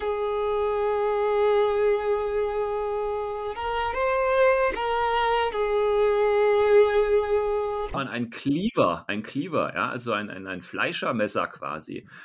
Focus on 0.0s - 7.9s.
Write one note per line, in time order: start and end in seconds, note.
0.00 3.55 G#4
3.55 3.93 A#4
3.93 4.72 C5
4.75 5.52 A#4
5.52 7.88 G#4